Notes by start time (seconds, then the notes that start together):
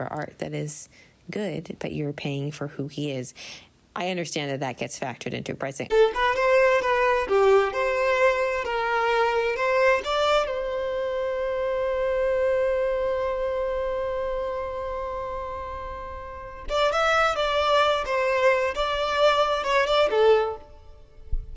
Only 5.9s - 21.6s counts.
5.90 A4
6.14 B4
6.35 C5
6.81 B4
7.28 G4
7.72 C5
8.64 A#4
9.55 C5
10.04 D5
10.47 C5
16.69 D5
16.92 E5
17.35 D5
18.05 C5
18.74 D5
19.63 C#5
19.86 D5
20.10 A4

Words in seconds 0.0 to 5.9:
art that is good but you're paying for who he is I understand that that gets factored into pricing.